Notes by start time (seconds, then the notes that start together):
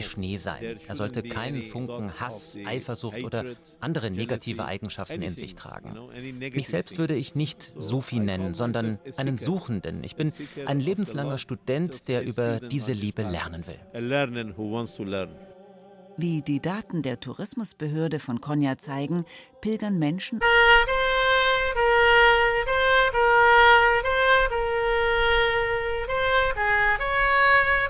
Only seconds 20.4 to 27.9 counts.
20.40 A#4
20.86 C5
21.75 A#4
22.66 C5
23.13 A#4
24.03 C5
24.50 A#4
26.08 C5
26.56 G#4
26.99 C#5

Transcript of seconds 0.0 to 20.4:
Schnee sein. Er sollte keinen Funken Hass, Eifersucht oder andere negative Eigenschaften in sich tragen. Mich selbst würde ich nicht Sufi nennen, sondern einen Suchenden. Ich bin ein lebenslanger Student, der über diese Liebe lernen will. Wie die Daten der Tourismusbehörde von Konya zeigen, pilgern Menschen